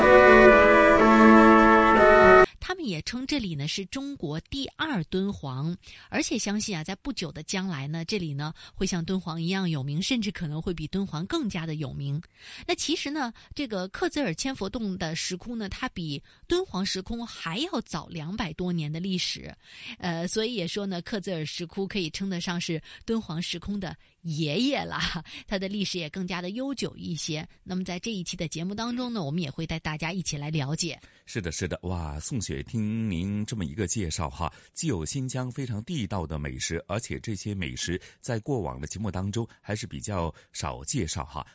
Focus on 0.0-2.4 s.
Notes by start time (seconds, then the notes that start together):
0.00 B3 F#4 B4 D5
0.26 A3
0.48 G#3 E4
0.97 A3 A4 C#5
1.96 G#3 F#4 D#5
2.22 F#3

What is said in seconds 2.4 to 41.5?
他们也称这里呢是中国第二敦煌，而且相信啊，在不久的将来呢，这里呢会像敦煌一样有名，甚至可能会比敦煌更加的有名。那其实呢，这个克孜尔千佛洞的石窟呢，它比敦煌石窟还要早两百多年的历史，呃，所以也说呢，克孜尔石窟可以称得上是敦煌石窟的爷爷啦，它的历史也更加的悠久一些。那么在这一期的节目当中呢，我们也会带大家一起来了解。是的，是的，哇，宋雪，听您这么一个介绍哈，既有新疆非常地道的美食，而且这些美食在过往的节目当中还是比较少介绍哈。